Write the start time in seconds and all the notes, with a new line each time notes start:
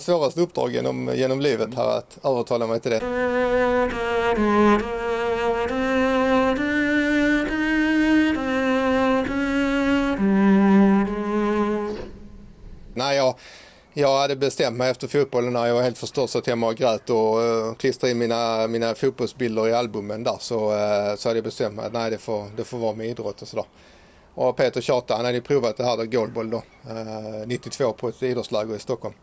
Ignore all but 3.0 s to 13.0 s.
3.00 B3
3.91 A#3
4.36 G#3
4.80 A#3
5.69 C4
6.56 D4
7.48 D#4
8.35 C4
9.27 C#4
10.17 G3
11.06 G#3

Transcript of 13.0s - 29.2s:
Nej, jag, jag hade bestämt mig efter fotbollen när jag var helt förstörd så att hemma och grät och uh, klistrade in mina, mina fotbollsbilder i albumen där så, uh, så hade jag bestämt mig att nej det får, det får vara med idrott och sådär. Och Peter tjatade, han hade ju provat det här då, goalball då, eh, 92 på ett idrottsläger i Stockholm.